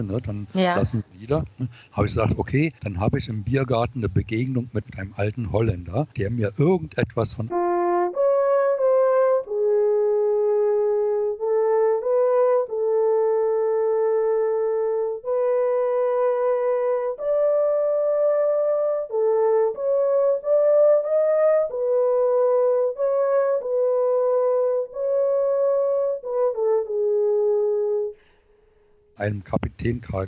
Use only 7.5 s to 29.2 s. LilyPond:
\new Staff \with { instrumentName = "horn" } { \time 4/4 \tempo 4 = 93 f'4 cis''4 c''4 gis'4~ | gis'2 a'4 b'4 | a'1 | b'2. d''4~ |
d''2 a'4 cis''4 | d''4 dis''4 b'2 | cis''4 b'2 cis''4~ | cis''4 b'8 a'8 gis'2 | }